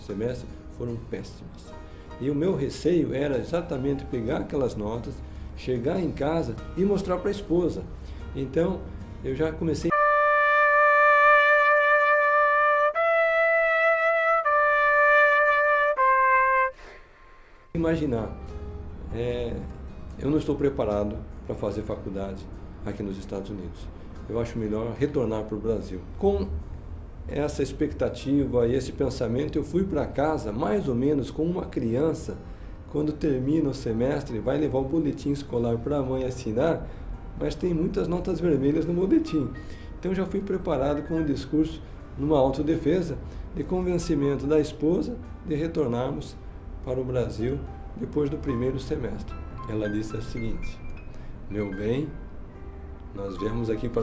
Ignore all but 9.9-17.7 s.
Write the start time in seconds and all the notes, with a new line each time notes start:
9.90 D5
12.94 E5
14.44 D5
15.97 C5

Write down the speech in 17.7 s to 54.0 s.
a imaginar, é, eu não estou preparado para fazer faculdade aqui nos Estados Unidos. Eu acho melhor retornar para o Brasil. Com essa expectativa e esse pensamento, eu fui para casa mais ou menos como uma criança, quando termina o semestre, vai levar o boletim escolar para a mãe assinar, mas tem muitas notas vermelhas no boletim. Então já fui preparado com um discurso numa autodefesa de convencimento da esposa de retornarmos para o Brasil depois do primeiro semestre. Ela disse o seguinte: Meu bem, nós viemos aqui para